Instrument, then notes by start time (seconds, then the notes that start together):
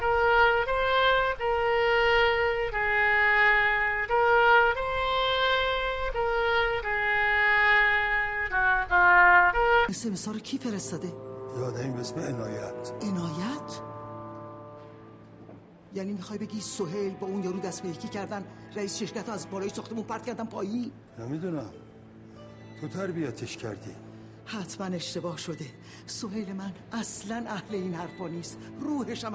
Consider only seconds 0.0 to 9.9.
oboe
0.00 A#4
0.66 C5
1.39 A#4
2.72 G#4
4.08 A#4
4.75 C5
6.14 A#4
6.82 G#4
8.50 F#4
8.89 F4
9.53 A#4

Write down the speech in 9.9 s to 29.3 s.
اسمس رو کی فرستاده؟ یادم به اسم عنایت. عنایت؟ یعنی می‌خوای بگی سهیل با اون یارو دست به یکی کردن رئیس شرکت از بالای ساختمون پرت کردن پایین نمی‌دونم. تو تربیتش کردی. حتما اشتباه شده. سهیل من اصلا اهل این حرفا نیست. روحشم